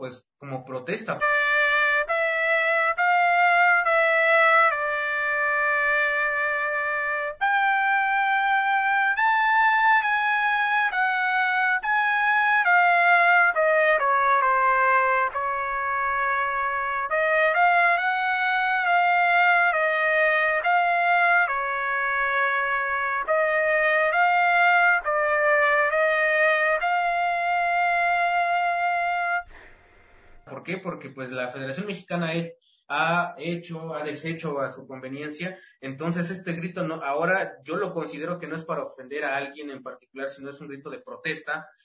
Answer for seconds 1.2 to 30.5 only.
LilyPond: \new Staff \with { instrumentName = "trumpet" } { \time 4/4 \tempo 4 = 68 d''4 e''4 f''4 e''4 | d''2. g''4~ | g''4 a''4 gis''4 fis''4 | gis''4 f''4 dis''8 cis''8 c''4 |
cis''2 dis''8 f''8 fis''4 | f''4 dis''4 f''4 cis''4~ | cis''4 dis''4 f''4 d''4 | dis''4 f''2. | }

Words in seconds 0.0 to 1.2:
pues como protesta.